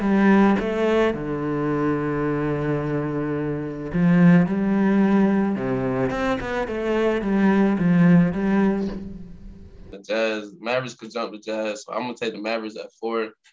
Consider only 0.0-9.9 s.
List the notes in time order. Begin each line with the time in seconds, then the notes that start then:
0.00 G3
0.59 A3
1.13 D3
3.92 F3
4.46 G3
5.55 C3
6.10 C4
6.40 B3
6.67 A3
7.21 G3
7.78 F3
8.32 G3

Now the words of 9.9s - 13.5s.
the Jazz. Mavericks could jump the Jazz, so I'm gonna take the Mavericks at four,